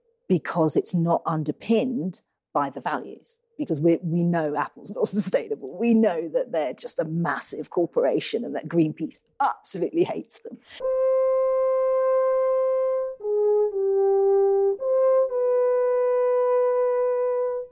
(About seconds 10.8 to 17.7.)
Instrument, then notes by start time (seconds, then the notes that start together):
horn
10.80 C5
13.20 G#4
13.71 G4
14.79 C5
15.29 B4